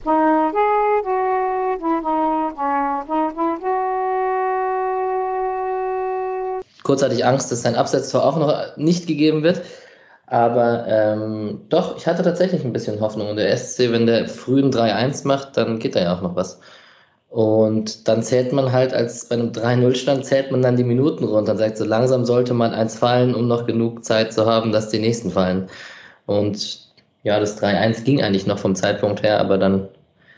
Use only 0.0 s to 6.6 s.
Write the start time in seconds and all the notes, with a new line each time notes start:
0.04 D#4
0.52 G#4
1.01 F#4
1.78 E4
2.01 D#4
2.53 C#4
3.06 D#4
3.33 E4
3.58 F#4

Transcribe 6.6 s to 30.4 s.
kurzzeitig Angst, dass sein Absetztor auch noch nicht gegeben wird. Aber ähm, doch, ich hatte tatsächlich ein bisschen Hoffnung. Und der SC, wenn der frühen 3-1 macht, dann geht da ja auch noch was. Und dann zählt man halt, als bei einem 3-0-Stand, zählt man dann die Minuten runter und sagt, so langsam sollte man eins fallen, um noch genug Zeit zu haben, dass die nächsten fallen. Und ja, das 3-1 ging eigentlich noch vom Zeitpunkt her, aber dann